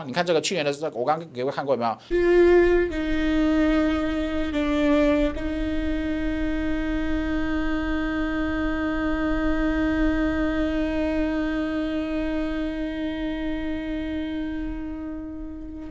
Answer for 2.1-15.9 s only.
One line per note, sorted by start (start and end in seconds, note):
2.10 2.90 F4
2.90 4.52 D#4
4.52 5.33 D4
5.35 15.89 D#4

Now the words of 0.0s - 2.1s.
你看这个去年的时候，我刚刚给各位看过有没有？